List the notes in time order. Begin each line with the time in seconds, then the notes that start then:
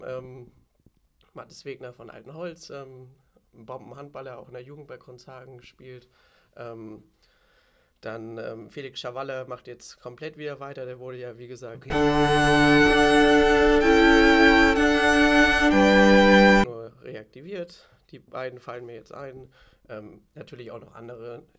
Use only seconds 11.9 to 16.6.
11.90 D3 D4 A4 F#5
12.88 D4
13.79 C#4 E4 G5
14.75 D4 F#5
15.70 G3 B4 G5